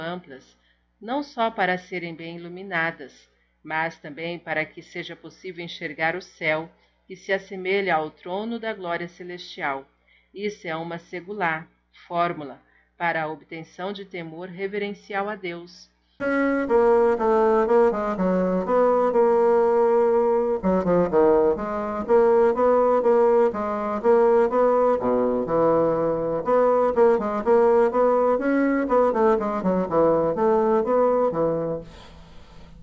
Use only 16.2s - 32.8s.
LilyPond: \new Staff \with { instrumentName = "bassoon" } { \time 4/4 \tempo 4 = 123 cis'4 ais4 a4 ais8 gis8 | fis4 b4 ais2~ | ais4 fis8 f8 dis4 gis4 | ais4 b4 ais4 gis4 |
ais4 b4 b,4 e4~ | e4 b4 ais8 gis8 ais4 | b4 cis'4 b8 a8 gis8 fis8 | e4 a4 b4 e4 | }